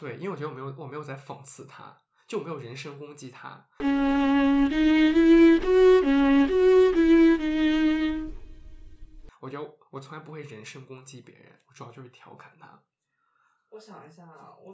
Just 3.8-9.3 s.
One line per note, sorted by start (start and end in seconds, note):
3.80 4.70 C#4
4.70 5.14 D#4
5.14 5.58 E4
5.63 6.02 F#4
6.02 6.47 C#4
6.48 6.93 F#4
6.93 7.38 E4
7.39 8.28 D#4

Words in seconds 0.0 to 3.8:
对，因为我觉得我没有我没有在讽刺他，就没有人身攻击他。